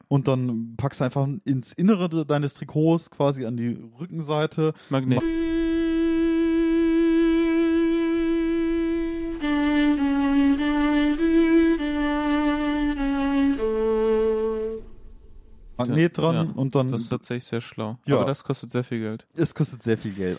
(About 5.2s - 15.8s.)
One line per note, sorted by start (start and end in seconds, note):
5.20 9.40 E4
9.41 9.97 D4
9.97 10.57 C#4
10.57 11.17 D4
11.18 11.78 E4
11.78 12.96 D4
12.96 13.56 C#4
13.58 14.78 A3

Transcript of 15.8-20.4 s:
Magnet dran Ja. und dann Das ist tatsächlich sehr schlau. Ja. Aber das kostet sehr viel Geld. es kostet sehr viel Geld.